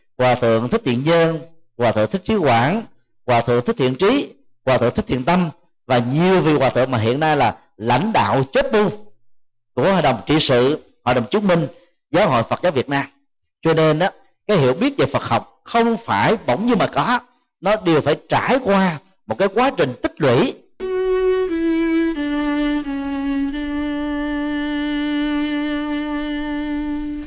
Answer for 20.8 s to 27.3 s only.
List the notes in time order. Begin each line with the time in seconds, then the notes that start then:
20.80 F#4
21.48 E4
22.15 D4
22.84 C#4
23.52 D4